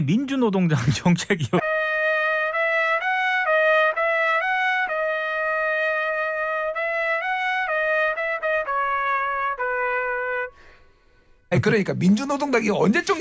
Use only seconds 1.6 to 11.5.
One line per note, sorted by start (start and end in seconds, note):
1.60 2.52 D#5
2.52 2.99 E5
3.00 3.46 F#5
3.46 3.92 D#5
3.95 4.41 E5
4.41 4.87 F#5
4.88 6.74 D#5
6.74 7.21 E5
7.21 7.67 F#5
7.67 8.14 D#5
8.16 8.39 E5
8.41 8.65 D#5
8.65 9.57 C#5
9.57 10.51 B4